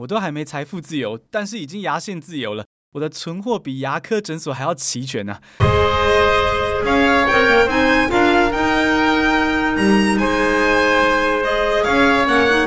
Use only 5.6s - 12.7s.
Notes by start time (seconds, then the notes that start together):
5.60 G#3 G#4 C5 D#5
6.83 C#4 C#5 F5
7.27 C4 A#4 G5
7.48 A#3
7.65 C4 D#4 C5 G#5
8.07 D4 F4 A#4 F5
8.52 D#4 G5
9.76 G3 A#5
10.17 G#3 C5 G#5
11.42 G#4 D#5
11.83 C#4 C#5 F5
12.25 A#3 C#4 F#5
12.49 D#4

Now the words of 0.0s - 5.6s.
我都还没财富自由，但是已经牙线自由了。我的存货比牙科诊所还要齐全呢、啊！